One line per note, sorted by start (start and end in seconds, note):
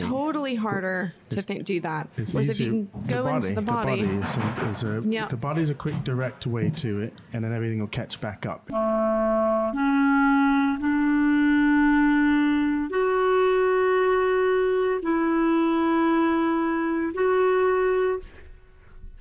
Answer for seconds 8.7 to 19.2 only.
8.70 9.73 A3
9.73 10.78 C#4
10.79 12.89 D4
12.89 15.00 F#4
15.02 17.13 E4
17.14 18.19 F#4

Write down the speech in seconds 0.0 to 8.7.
totally harder to think do that. It's Whereas easier, if you can go the body, into the body, the body is, a, is a yep. the body's a quick direct way to it, and then everything will catch back up.